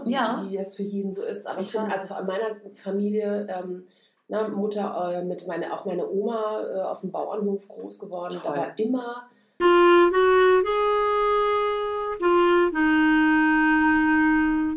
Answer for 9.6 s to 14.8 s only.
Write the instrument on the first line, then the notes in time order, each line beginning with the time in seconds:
clarinet
9.60 F4
10.11 F#4
10.63 G#4
12.20 F4
12.71 D#4